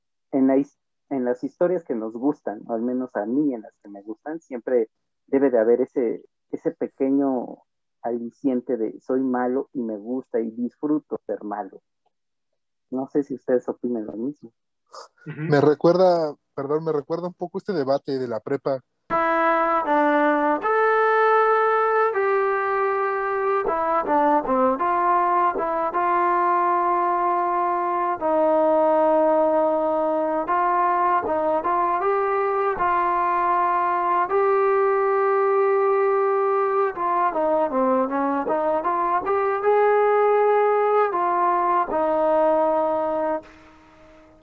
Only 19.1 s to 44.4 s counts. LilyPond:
\new Staff \with { instrumentName = "trombone" } { \time 4/4 \tempo 4 = 79 e'4 d'4 a'2 | g'2 e'8 d'8 c'8 f'8~ | f'8 e'8 f'2. | dis'2. f'4 |
dis'8 f'8 g'4 f'2 | g'2.~ g'8 f'8 | dis'8 c'8 cis'8 dis'8 f'8 g'8 gis'4~ | gis'4 f'4 dis'2 | }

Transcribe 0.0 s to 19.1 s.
en, la, en las historias que nos gustan, o al menos a mí en las que me gustan, siempre debe de haber ese, ese pequeño aliciente de soy malo y me gusta y disfruto ser malo. No sé si ustedes opinen lo mismo. Uh -huh. Me recuerda, perdón, me recuerda un poco este debate de la prepa